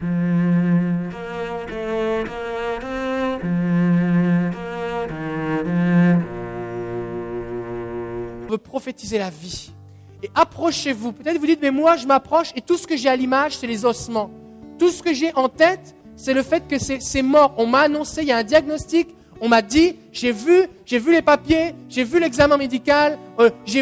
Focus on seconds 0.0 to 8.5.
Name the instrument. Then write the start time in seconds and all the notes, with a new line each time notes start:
cello
0.01 F3
1.11 A#3
1.70 A3
2.26 A#3
2.81 C4
3.41 F3
4.52 A#3
5.09 D#3
5.65 F3
6.23 A#2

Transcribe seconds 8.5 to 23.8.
veut prophétiser la vie. Et approchez-vous. Peut-être vous dites, mais moi je m'approche et tout ce que j'ai à l'image, c'est les ossements. Tout ce que j'ai en tête, c'est le fait que c'est c'est mort. On m'a annoncé, il y a un diagnostic, on m'a dit, j'ai vu, j'ai vu les papiers, j'ai vu l'examen médical, euh, j'ai